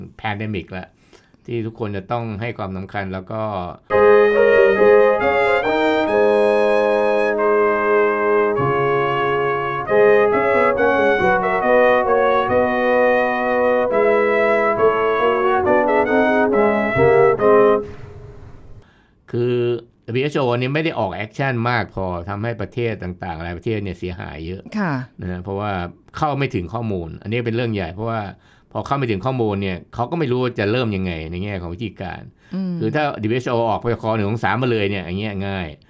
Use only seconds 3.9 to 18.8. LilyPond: <<
  \new Staff \with { instrumentName = "trumpet" } { \time 4/4 \tempo 4 = 138 dis''2. f''4 | g''4 gis''2. | c''2~ c''8. cis''4~ cis''16~ | cis''4.~ cis''16 dis''4 e''4 fis''16~ |
fis''4~ fis''16 e''8 dis''4 cis''4 dis''16~ | dis''2. e''4~ | e''4 cis''2 d''8 e''8 | fis''4 e''2 dis''4 | }
  \new Staff \with { instrumentName = "horn" } { \time 4/4 c''4 cis''4 c''4 cis''8 c''8 | ais'4 c''2. | gis'1~ | gis'4.~ gis'16 c''4 cis''4~ cis''16~ |
cis''8. b'8 ais'8 b'4 cis''4 b'16~ | b'1~ | b'4 a'4 fis'4. gis'8 | a'8 gis'4. g'4 gis'4 | }
  \new Staff \with { instrumentName = "trombone" } { \time 4/4 gis'4 ais'4 gis'2 | dis'1~ | dis'2~ dis'8. f'4~ f'16~ | f'4.~ f'16 gis'2 cis'16~ |
cis'8. fis'2.~ fis'16~ | fis'2. e'4~ | e'2~ e'8 fis'8 d'4 | dis'4 gis4 ais4 c'4 | }
  \new Staff \with { instrumentName = "tuba" } { \time 4/4 gis4. g8 gis4 cis'4 | dis'4 gis2.~ | gis2~ gis8. cis4~ cis16~ | cis4.~ cis16 gis4 cis'8 b8 ais16~ |
ais16 gis8 fis4 b4 ais4 b16~ | b2. gis4~ | gis4 a4 ais4 b4 | c'4 cis'4 cis4 gis4 | }
>>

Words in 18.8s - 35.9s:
คือ WHO นี่ไม่ได้ออก action มากพอทำให้ประเทศต่างๆ หลายประเทศเนี่ยเสียหายเยอะค่ะนะฮะเพราะว่า เข้าไม่ถึงข้อมูล อันนี้เป็นเรื่องใหญ่เพราะว่าพอเข้าไม่ถึงข้อมูลเนี่ยเขาก็ไม่รู้ว่าจะเริ่มยังไงในแง่ของวิธีการ อืมคือถ้า WHO ออกโปรโตคอลหนึ่งของสามมาเลยเนี่ยอย่างเงี้ยง่าย